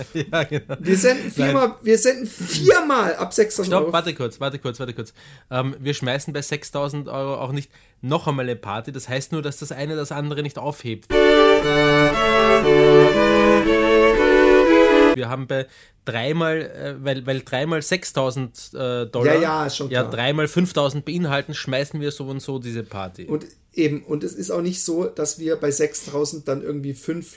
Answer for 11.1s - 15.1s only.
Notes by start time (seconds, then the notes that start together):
11.10 D4 F#4 A4 D5
11.35 G4
11.59 D3 A4 D5 F#5
12.12 A3 C#5 E5
12.36 G4
12.62 D3 F#4 A4 D5
13.12 G#3 E4 B4
13.64 A3 A4 C#5
14.16 D4 F#4 B4
14.66 E4 G#4
14.89 D4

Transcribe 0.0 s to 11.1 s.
ja, genau. Wir senden viermal, wir senden viermal ab 6000 Stopp, Euro. warte kurz, warte kurz, warte kurz. Ähm, wir schmeißen bei 6000 Euro auch nicht noch einmal eine Party. Das heißt nur, dass das eine das andere nicht aufhebt.